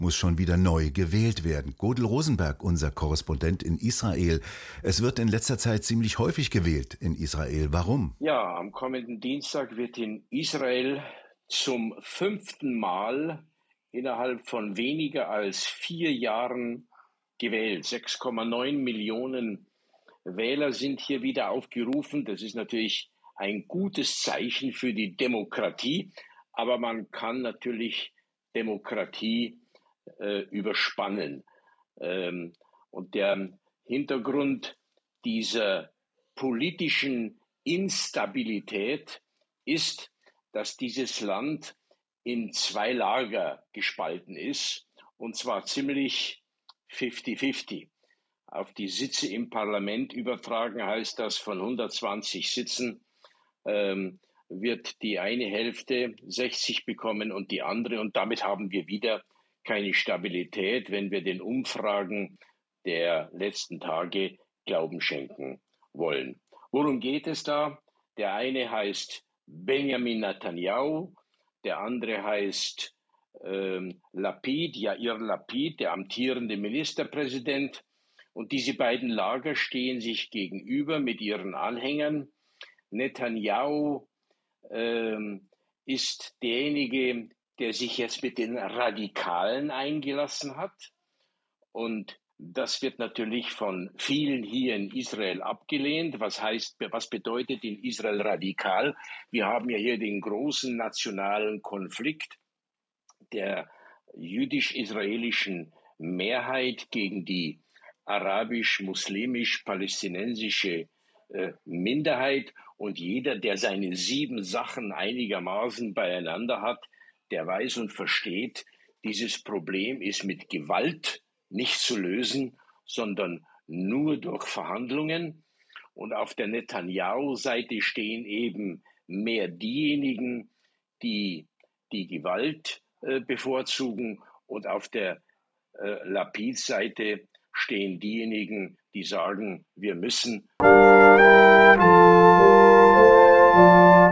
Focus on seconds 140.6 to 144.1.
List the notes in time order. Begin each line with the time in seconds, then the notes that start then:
140.60 G3 D4 A#4 F5
141.18 E4 G5
141.76 F3 F4 A4 A5
142.36 G3 A#4
142.94 A3 C5
143.53 F3 D5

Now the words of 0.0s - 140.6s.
muss schon wieder neu gewählt werden. Godel Rosenberg, unser Korrespondent in Israel. Es wird in letzter Zeit ziemlich häufig gewählt in Israel. Warum? Ja, am kommenden Dienstag wird in Israel zum fünften Mal innerhalb von weniger als vier Jahren gewählt. 6,9 Millionen Wähler sind hier wieder aufgerufen. Das ist natürlich ein gutes Zeichen für die Demokratie. Aber man kann natürlich Demokratie äh, überspannen. Ähm, und der Hintergrund dieser politischen Instabilität ist, dass dieses Land in zwei Lager gespalten ist, und zwar ziemlich 50-50. Auf die Sitze im Parlament übertragen heißt das von 120 Sitzen ähm, wird die eine Hälfte 60 bekommen und die andere. Und damit haben wir wieder keine Stabilität, wenn wir den Umfragen der letzten Tage Glauben schenken wollen. Worum geht es da? Der eine heißt Benjamin Netanyahu, der andere heißt ähm, Lapid, Yair Lapid, der amtierende Ministerpräsident. Und diese beiden Lager stehen sich gegenüber mit ihren Anhängern. Netanyahu ähm, ist derjenige, der sich jetzt mit den Radikalen eingelassen hat. Und das wird natürlich von vielen hier in Israel abgelehnt. Was heißt, was bedeutet in Israel radikal? Wir haben ja hier den großen nationalen Konflikt der jüdisch-israelischen Mehrheit gegen die arabisch-muslimisch-palästinensische äh, Minderheit und jeder, der seine sieben Sachen einigermaßen beieinander hat, der weiß und versteht, dieses Problem ist mit Gewalt nicht zu lösen, sondern nur durch Verhandlungen. Und auf der Netanyahu-Seite stehen eben mehr diejenigen, die die Gewalt äh, bevorzugen und auf der äh, Lapid-Seite stehen diejenigen, die sagen, wir müssen